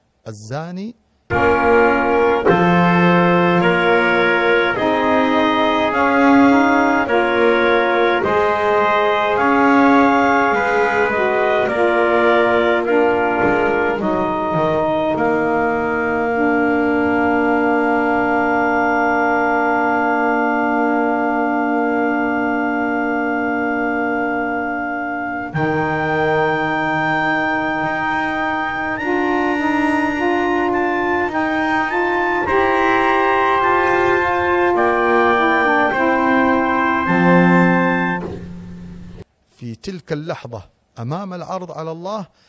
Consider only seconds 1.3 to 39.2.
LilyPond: <<
  \new Staff \with { instrumentName = "clarinet" } { \time 4/4 \tempo 4 = 52 ais'4 c''4 cis''4 dis''4 | f''4 cis''4 dis''4 f''4~ | f''8 dis''8 d''4 ais'4 dis''4 | f''1~ |
f''1~ | f''4 g''2. | ais''4. a''8 g''8 a''8 ais''4 | a''4 g''2 a''4 | }
  \new Staff \with { instrumentName = "trumpet" } { \time 4/4 f'4 a'4 ais'4 gis'4~ | gis'4 ais'4 c''4 cis''4 | b'4 ais'4 f'4 ais'4~ | ais'1~ |
ais'1~ | ais'1~ | ais'2. c''4~ | c''4 d''4 c''2 | }
  \new Staff \with { instrumentName = "saxophone" } { \time 4/4 cis'4 f'2 dis'4 | cis'8 dis'8 f'4 gis'2~ | gis'8 fis'8 f'4 d'4 dis'4~ | dis'4 d'2.~ |
d'1~ | d'4 dis'2. | f'8 dis'8 f'4 dis'8 f'8 g'4~ | g'8 f'4 e'16 d'16 e'4 c'4 | }
  \new Staff \with { instrumentName = "double bass" } { \time 4/4 ais4 f4 ais4 c'4 | cis'4 ais4 gis4 cis'4 | gis4 ais4. gis8 fis8 dis8 | ais1~ |
ais1~ | ais4 dis2 dis'4 | d'2 dis'4 e'4 | f'4 ais4 c'4 f4 | }
>>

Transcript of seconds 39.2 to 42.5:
في تلك اللحظة أمام العرض على الله